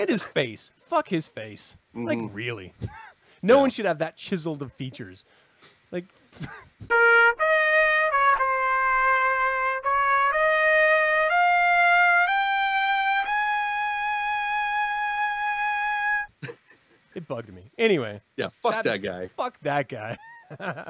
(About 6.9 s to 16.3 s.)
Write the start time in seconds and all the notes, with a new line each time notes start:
6.90 A#4
7.39 D#5
8.11 C#5
8.38 C5
9.83 C#5
10.32 D#5
11.29 F5
12.27 G5
13.25 G#5